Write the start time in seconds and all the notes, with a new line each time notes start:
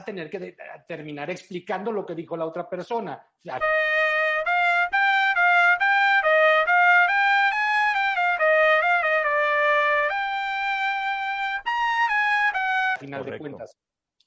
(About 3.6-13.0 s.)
3.60 D#5
4.45 F5
4.92 G5
5.35 F5
5.79 G5
6.22 D#5
6.66 F5
7.08 G5
7.51 G#5
7.94 G5
8.16 F5
8.38 D#5
8.82 F5
9.02 D#5
9.23 D5
10.09 G5
11.65 A#5
12.08 G#5
12.53 F#5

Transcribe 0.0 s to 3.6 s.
tener que terminar explicando lo que dijo la otra persona, a